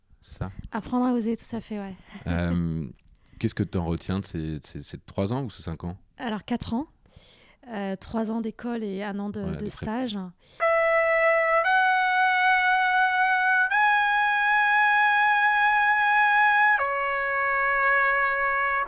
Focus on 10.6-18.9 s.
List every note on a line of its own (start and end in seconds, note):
10.60 11.63 E5
11.63 13.70 F#5
13.70 16.78 G#5
16.78 18.85 C#5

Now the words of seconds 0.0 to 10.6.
c'est ça? Apprendre à oser, tout à fait, ouais. Qu'est-ce que tu en retiens de ces, ces, 3 ans ou ces 5 ans? Alors 4 ans. Euh, 3 ans d'école et un an de, de stage.